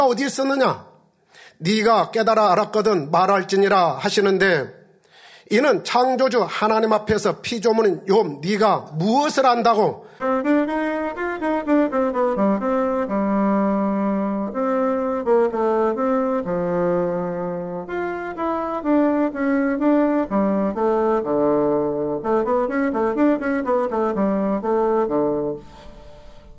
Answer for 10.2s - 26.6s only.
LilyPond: \new Staff \with { instrumentName = "bassoon" } { \time 4/4 \tempo 4 = 125 c'8 d'8 dis'4 f'8 dis'8 d'8 c'8 | b8 g8 c'4 g2~ | g4 c'4. ais8 a4 | c'4 f2. |
f'4 e'4 d'4 cis'4 | d'4 g4 a4 d4~ | d4 a8 b8 cis'8 a8 d'8 cis'8 | b8 a8 g4 a4 d4 | }